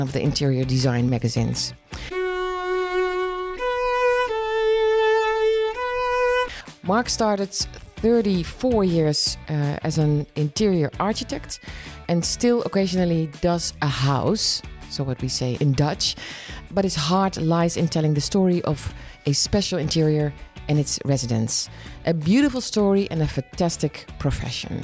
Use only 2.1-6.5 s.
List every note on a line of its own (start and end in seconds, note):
2.10 3.57 F#4
3.58 4.28 B4
4.28 5.74 A4
5.75 6.48 B4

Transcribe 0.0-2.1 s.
of the interior design magazines.